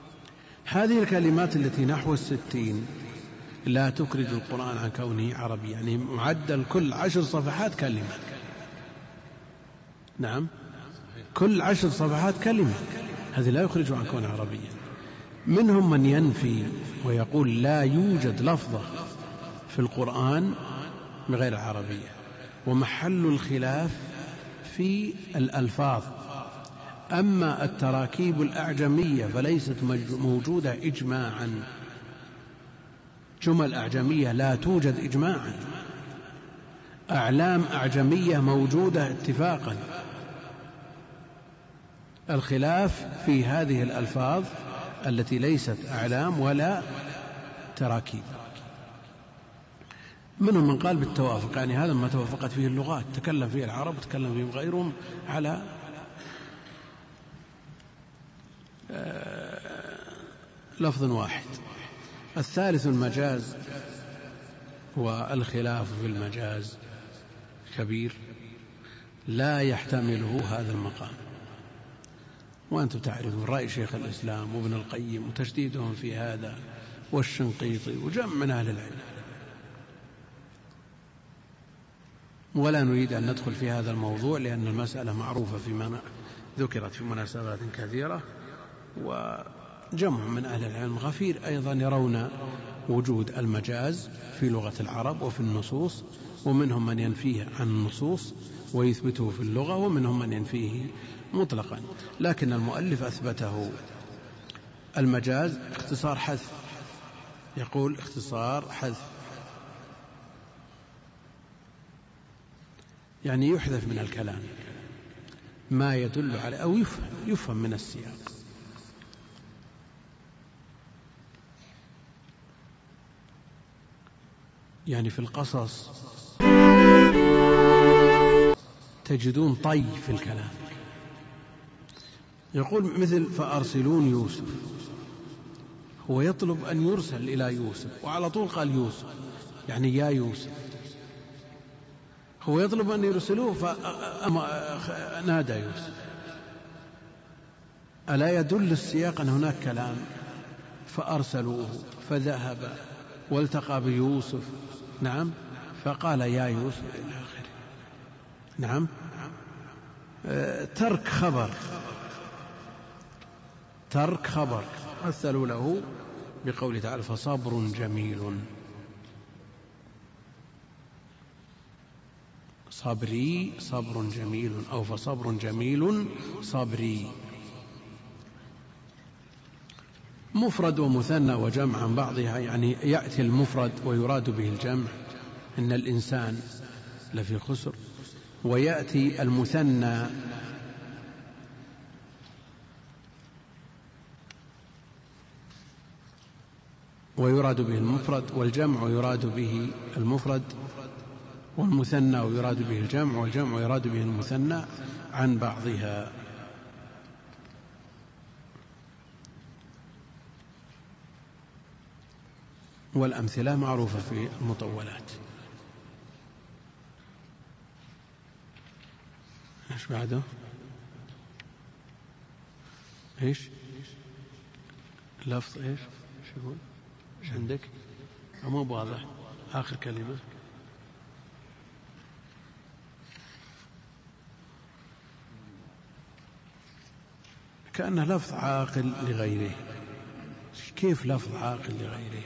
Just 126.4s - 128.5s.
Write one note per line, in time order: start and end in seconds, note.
126.40 127.13 G3
126.40 126.73 B3
126.40 126.77 D4
126.40 127.12 B4
126.73 127.09 C4
126.73 127.13 E4
127.11 128.54 D3
127.11 128.54 D4
127.11 128.54 F#4
127.11 128.54 A4